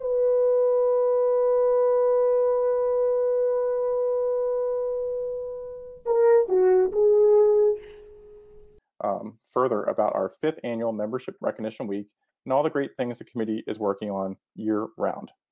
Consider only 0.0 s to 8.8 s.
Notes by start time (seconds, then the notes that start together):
0.00 B4
6.05 A#4
6.48 F#4
6.92 G#4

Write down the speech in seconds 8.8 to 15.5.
um, further about our fifth annual Membership Recognition Week and all the great things the committee is working on year round.